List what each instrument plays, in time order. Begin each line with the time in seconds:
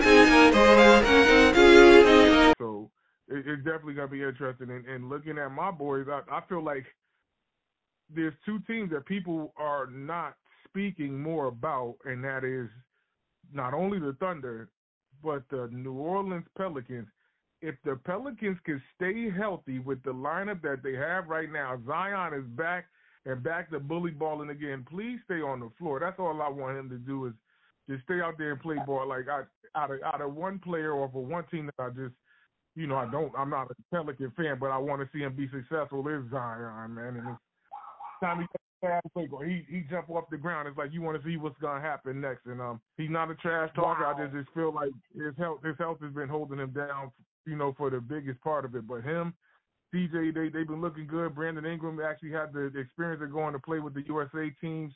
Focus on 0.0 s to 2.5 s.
0.00 cello C4, viola D#4, violin G#4 G#5
0.27 cello A#3, violin A#4
0.52 cello G#3, viola G#4, violin C5 D#5
0.77 violin F5
1.01 cello A#3, viola C#4, violin A#4 F#5
1.25 cello C4, viola D#4
1.53 cello C#4, viola F4, violin G#4 F5
2.03 cello C4, viola D#4, violin D#5
2.27 cello A#3, violin A#4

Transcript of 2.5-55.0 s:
So it, it's definitely going to be interesting. And, and looking at my boys, I, I feel like there's two teams that people are not speaking more about, and that is not only the Thunder, but the New Orleans Pelicans. If the Pelicans can stay healthy with the lineup that they have right now, Zion is back and back to bully balling again. Please stay on the floor. That's all I want him to do is just stay out there and play ball. Like I, out of out of one player or for one team that I just, you know, I don't. I'm not a Pelican fan, but I want to see him be successful. Is Zion, man, and it's time he he he jump off the ground. It's like you want to see what's gonna happen next. And um, he's not a trash talker. Wow. I just just feel like his health his health has been holding him down, you know, for the biggest part of it. But him, DJ, they they've been looking good. Brandon Ingram actually had the, the experience of going to play with the USA team,